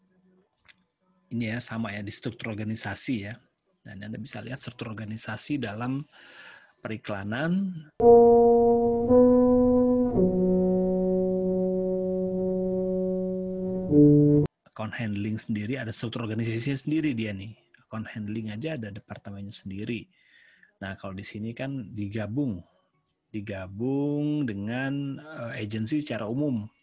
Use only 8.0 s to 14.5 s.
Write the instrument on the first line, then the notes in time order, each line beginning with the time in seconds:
tuba
8.00 A#3
9.07 B3
10.15 F#3
13.88 D3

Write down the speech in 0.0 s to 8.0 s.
ini ya sama ya di struktur organisasi ya. Dan Anda bisa lihat struktur organisasi dalam periklanan